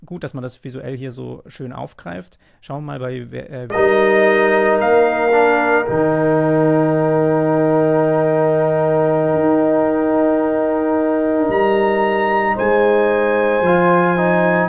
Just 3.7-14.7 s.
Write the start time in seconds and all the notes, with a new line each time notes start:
3.70 G3 D#4 A#4 D#5
4.80 A#3 F5
5.31 D4
5.86 D#3 D#4 G5
9.33 D#4
11.48 G3 A#5
12.55 G#3 C5 G#5
13.61 F3 F4
14.17 D#4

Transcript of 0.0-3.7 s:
gut, dass man das visuell hier so schön aufgreift. Schauen wir mal, bei, äh,